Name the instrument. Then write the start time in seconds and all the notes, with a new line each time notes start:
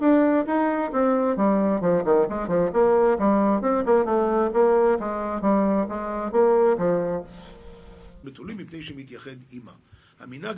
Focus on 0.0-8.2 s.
bassoon
0.00 D4
0.46 D#4
0.92 C4
1.36 G3
1.80 F3
2.04 D#3
2.28 G#3
2.48 F3
2.73 A#3
3.18 G3
3.61 C4
3.86 A#3
4.05 A3
4.53 A#3
4.99 G#3
5.41 G3
5.88 G#3
6.31 A#3
6.78 F3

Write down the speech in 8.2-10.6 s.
בתולים מפני שמתייחד עימה. המנהג